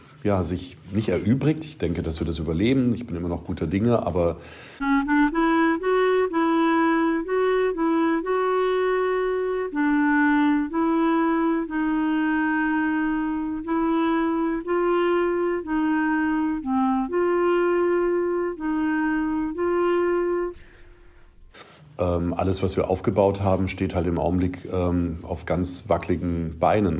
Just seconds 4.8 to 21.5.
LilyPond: \new Staff \with { instrumentName = "clarinet" } { \time 4/4 \tempo 4 = 122 cis'8 d'8 e'4 fis'4 e'4~ | e'4 fis'4 e'4 fis'4~ | fis'2 d'2 | e'2 dis'2~ |
dis'2 e'2 | f'2 dis'2 | c'4 f'2. | dis'2 f'2 | }